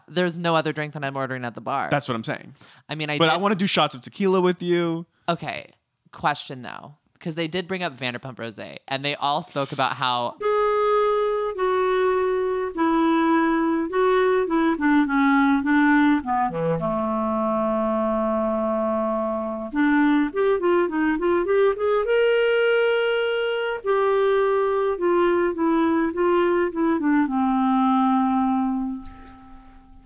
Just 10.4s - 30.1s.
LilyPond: \new Staff \with { instrumentName = "clarinet" } { \time 4/4 \tempo 4 = 103 gis'2 fis'2 | e'2 fis'4 e'8 d'8 | cis'4 d'4 b8 e8 a4~ | a1 |
d'4 g'8 f'8 dis'8 f'8 g'8 gis'8 | ais'2. g'4~ | g'4 f'4 e'4 f'4 | e'8 d'8 c'2. | }